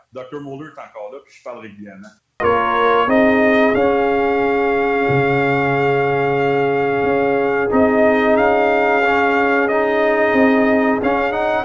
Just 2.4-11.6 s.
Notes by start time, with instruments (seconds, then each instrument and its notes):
2.40 tuba A#3, trombone F4, horn A#4, trumpet C#5
3.07 tuba C4, trombone D#4, horn G#4, trumpet D#5
3.74 tuba C#4, trombone C#4, trumpet F5
5.09 tuba C#3
7.03 tuba C#4
7.70 tuba C4, trombone D#4, trumpet D#5
8.36 tuba C#4, trumpet F5
9.03 trombone C#4
9.67 trombone D#4, trumpet D#5
10.32 tuba C4
11.02 tuba C#4, trombone C#4, trumpet F5
11.31 trombone D#4, trumpet F#5